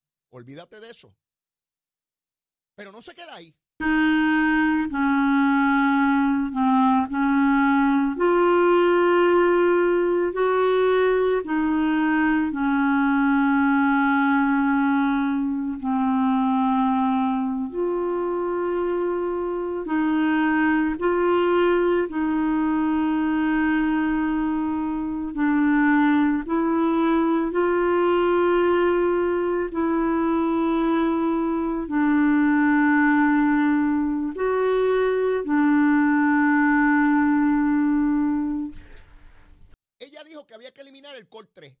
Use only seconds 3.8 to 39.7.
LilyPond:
\new Staff \with { instrumentName = "clarinet" } { \time 4/4 \tempo 4 = 55 dis'4 cis'4. c'8 cis'4 | f'2 fis'4 dis'4 | cis'2. c'4~ | c'8. f'2 dis'4 f'16~ |
f'8. dis'2. d'16~ | d'8. e'4 f'2 e'16~ | e'4.~ e'16 d'2~ d'16 | fis'4 d'2. | }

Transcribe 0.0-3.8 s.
Olvídate de eso. Pero no se queda ahí.